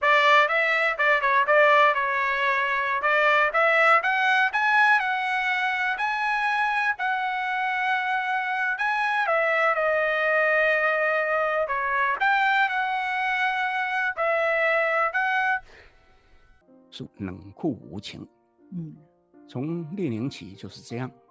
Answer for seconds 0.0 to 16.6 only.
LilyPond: \new Staff \with { instrumentName = "trumpet" } { \time 4/4 \tempo 4 = 123 d''4 e''4 d''8 cis''8 d''4 | cis''2~ cis''16 d''4 e''8.~ | e''16 fis''4 gis''4 fis''4.~ fis''16~ | fis''16 gis''2 fis''4.~ fis''16~ |
fis''2 gis''4 e''4 | dis''1 | cis''4 g''4 fis''2~ | fis''4 e''2 fis''4 | }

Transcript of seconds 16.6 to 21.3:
是冷酷无情。嗯，从列宁起就是这样，